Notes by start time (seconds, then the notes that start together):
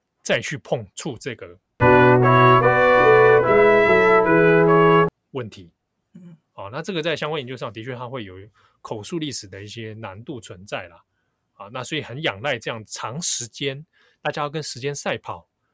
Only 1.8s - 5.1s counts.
1.80 B2 D4 F#4 B4
2.22 E4 C#5
2.60 B3 F#4 B4 D5
3.02 A3
3.42 G#3 E4 E5
3.85 F#3 A4
4.24 E3 G#4 B4
4.67 C#5